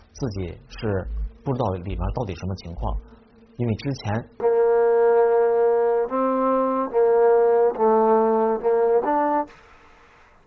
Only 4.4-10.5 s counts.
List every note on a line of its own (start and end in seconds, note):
4.40 6.08 A#3
6.08 6.90 C4
6.90 7.74 A#3
7.75 8.60 A3
8.60 9.02 A#3
9.04 9.47 D4